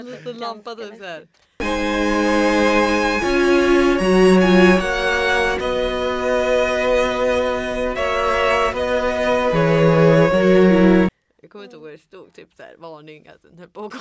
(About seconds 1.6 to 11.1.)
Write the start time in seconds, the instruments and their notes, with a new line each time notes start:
1.60 cello G#3, viola D#4, violin C5 G#5
3.20 cello C#4, viola F4, violin C#5
3.98 cello F#3, viola F#4, violin A#5
4.40 viola F4, violin G#5
4.79 cello A#3, viola F#4, violin F#5
5.59 cello B3, violin B4 D#5
7.94 cello A#3, violin C#5 E5
8.72 cello B3, violin B4 D#5
9.50 cello E3, viola G#4, violin C#5
10.31 cello F#3, viola F#4, violin A#4
10.70 viola E4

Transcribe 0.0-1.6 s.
en typ liten lampa typ såhär.